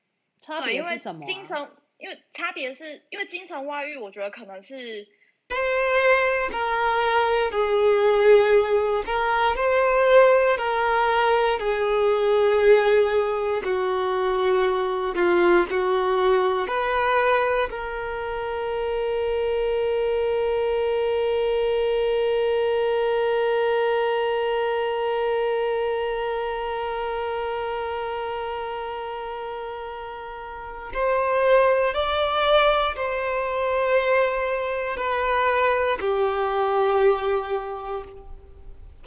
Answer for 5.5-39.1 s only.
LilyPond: \new Staff \with { instrumentName = "violin" } { \time 4/4 \tempo 4 = 59 c''4 ais'4 gis'4. ais'8 | c''4 ais'4 gis'2 | fis'4. f'8 fis'4 b'4 | ais'1~ |
ais'1~ | ais'1~ | ais'4 c''4 d''4 c''4~ | c''4 b'4 g'2 | }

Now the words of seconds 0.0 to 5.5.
差别是什么、啊？因为精神，因为差别是因为精神外遇，我觉得可能是